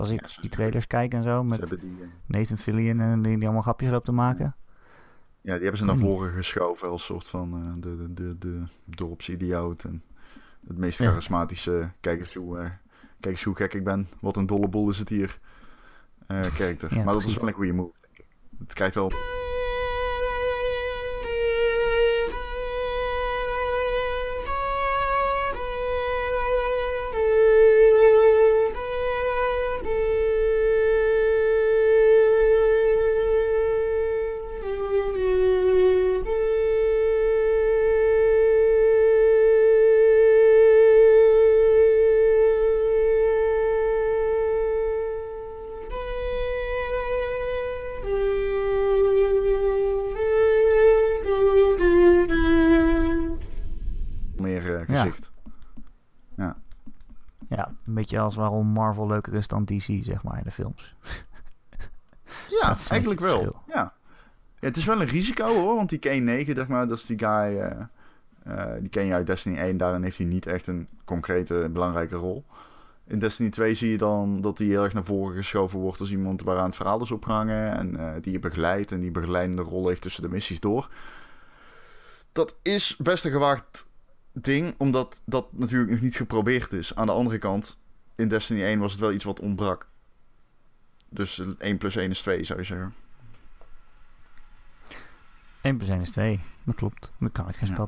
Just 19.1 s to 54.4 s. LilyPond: \new Staff \with { instrumentName = "viola" } { \time 4/4 \tempo 4 = 56 b'2 ais'4 b'4~ | b'4 cis''4 b'4. a'8~ | a'4 b'4 a'2~ | a'2~ a'8 g'8 fis'4 |
a'1~ | a'1~ | a'4 b'2 g'4~ | g'4 a'4 g'8 f'8 e'4 | }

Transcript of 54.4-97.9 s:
meer gezicht. Ja, een beetje als waarom Marvel leuker is dan DC, zeg maar, in de films. Ja, eigenlijk wel. ja. Het is wel een risico hoor, want die K9, zeg maar, dat is die guy... eh, eh, die ken je uit Destiny 1, daarin heeft hij niet echt een concrete belangrijke rol. In Destiny 2 zie je dan dat hij heel erg naar voren geschoven wordt als iemand waaraan het verhaal is opgehangen en eh, die je begeleidt en die begeleidende rol heeft tussen de missies door. Dat is best een gewaagd ding, omdat dat natuurlijk nog niet geprobeerd is. Aan de andere kant, in Destiny 1 was het wel iets wat ontbrak. Dus 1 plus 1 is 2, zou je zeggen. 1 plus 1 is 2. Dat klopt. Dan kan ik geen Ja. spel